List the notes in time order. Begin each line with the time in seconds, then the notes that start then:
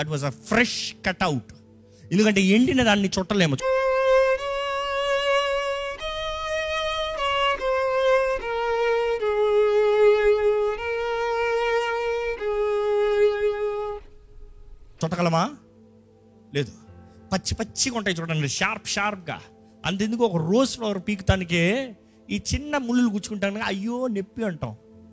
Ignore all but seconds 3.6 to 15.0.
3.60 C5
4.37 C#5
5.99 D#5
7.17 C#5
7.59 C5
8.41 A#4
9.19 G#4
10.77 A#4
12.38 G#4